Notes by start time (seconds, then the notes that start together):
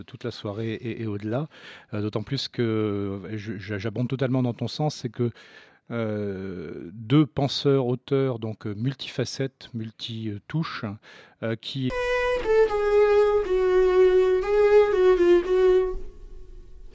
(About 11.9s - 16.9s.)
11.90 B4
12.44 A4
12.68 G#4
13.45 F#4
14.42 G#4
14.92 F#4
15.17 F4
15.44 F#4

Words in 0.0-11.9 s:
toute la soirée et, au-delà, d'autant plus que j'abonde totalement dans ton sens, c'est que euh, deux penseurs, auteurs, donc euh, multifacettes, multi-touches, euh, qui